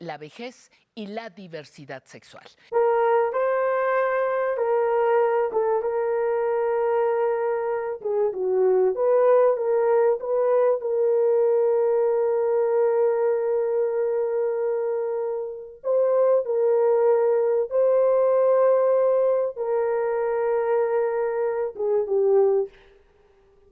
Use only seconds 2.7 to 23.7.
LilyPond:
\new Staff \with { instrumentName = "horn" } { \time 4/4 \tempo 4 = 96 ais'4 c''2 ais'4~ | ais'8 a'8 ais'2.~ | ais'8 gis'8 fis'4 b'4 ais'4 | b'4 ais'2.~ |
ais'1~ | ais'4 c''4 ais'2 | c''2. ais'4~ | ais'2~ ais'8 gis'8 g'4 | }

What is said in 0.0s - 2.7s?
la vejez y la diversidad sexual.